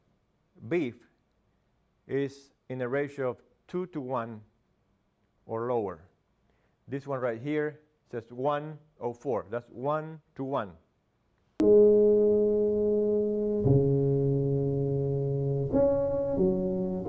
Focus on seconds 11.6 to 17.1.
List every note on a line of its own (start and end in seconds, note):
11.60 13.65 G#3
13.65 15.69 C#3
15.72 16.37 C#4
16.37 17.05 F#3